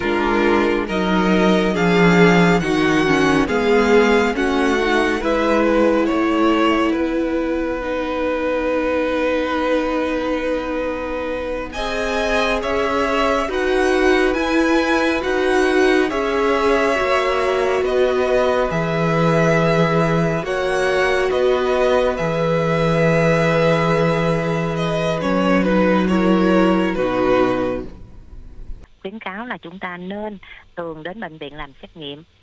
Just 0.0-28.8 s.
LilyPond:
<<
  \new Staff \with { instrumentName = "violin" } { \time 4/4 \tempo 4 = 69 ais'4 dis''4 f''4 fis''4 | f''4 fis''4 e''8 fis''4.~ | fis''1~ | fis''4. gis''4 e''4 fis''8~ |
fis''8 gis''4 fis''4 e''4.~ | e''8 dis''4 e''2 fis''8~ | fis''8 dis''4 e''2~ e''8~ | e''8 dis''8 cis''8 b'8 cis''4 b'4 | }
  \new Staff \with { instrumentName = "violin" } { \time 4/4 f'4 ais'4 gis'4 fis'4 | gis'4 fis'4 b'4 cis''4 | b'1~ | b'4. dis''4 cis''4 b'8~ |
b'2~ b'8 cis''4.~ | cis''8 b'2. cis''8~ | cis''8 b'2.~ b'8~ | b'2 ais'4 fis'4 | }
  \new Staff \with { instrumentName = "viola" } { \time 4/4 d'4 dis'4 d'4 dis'8 cis'8 | b4 cis'8 dis'8 e'2~ | e'4 dis'2.~ | dis'4. gis'2 fis'8~ |
fis'8 e'4 fis'4 gis'4 fis'8~ | fis'4. gis'2 fis'8~ | fis'4. gis'2~ gis'8~ | gis'4 cis'8 dis'8 e'4 dis'4 | }
  \new Staff \with { instrumentName = "cello" } { \time 4/4 gis4 fis4 f4 dis4 | gis4 a4 gis4 a4 | b1~ | b4. c'4 cis'4 dis'8~ |
dis'8 e'4 dis'4 cis'4 ais8~ | ais8 b4 e2 ais8~ | ais8 b4 e2~ e8~ | e4 fis2 b,4 | }
>>